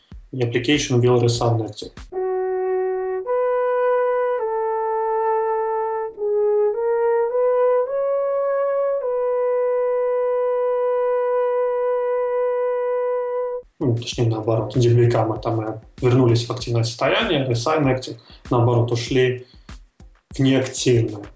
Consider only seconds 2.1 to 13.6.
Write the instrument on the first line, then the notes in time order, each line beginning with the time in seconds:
horn
2.12 F#4
3.25 B4
4.39 A4
6.17 G#4
6.74 A#4
7.30 B4
7.86 C#5
9.01 B4